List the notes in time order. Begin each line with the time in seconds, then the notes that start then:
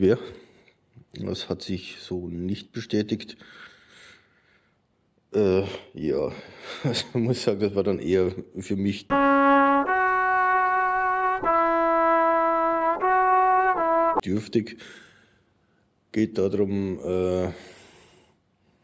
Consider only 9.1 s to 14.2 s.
9.10 C#4
9.86 F#4
11.44 E4
13.00 F#4
13.76 E4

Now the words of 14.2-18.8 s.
dürftig. Geht darum, äh,